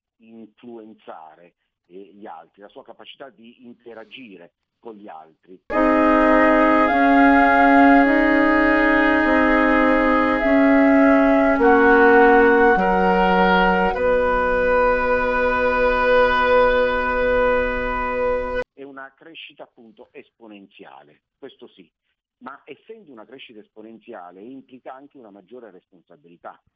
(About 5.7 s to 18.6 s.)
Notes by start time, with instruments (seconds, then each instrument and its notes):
5.70 bassoon C4, clarinet D#4, oboe G#4, flute D#5
6.87 clarinet C#4, bassoon C#4, flute F5
8.05 clarinet D#4, flute D#5
9.23 bassoon C4
10.39 clarinet C#4, bassoon C#4, flute E5
11.58 bassoon A#3, oboe F#4, flute F#5
12.75 bassoon F#3, clarinet F#4, oboe A#4
13.94 bassoon B3, oboe B4, flute D#5